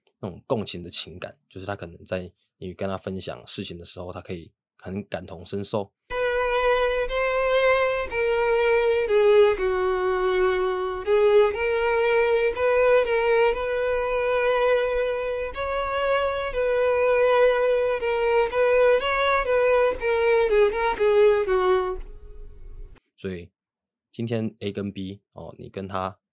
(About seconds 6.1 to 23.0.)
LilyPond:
\new Staff \with { instrumentName = "violin" } { \time 4/4 \tempo 4 = 121 b'2 c''2 | ais'2 gis'4 fis'4~ | fis'2 gis'4 ais'4~ | ais'4 b'4 ais'4 b'4~ |
b'2. cis''4~ | cis''4 b'2. | ais'4 b'4 cis''4 b'4 | ais'4 gis'8 ais'8 gis'4 fis'4 | }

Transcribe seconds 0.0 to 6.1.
那种共情的情感，就是他可能在你跟他分享事情的时候，他可以很感同身受。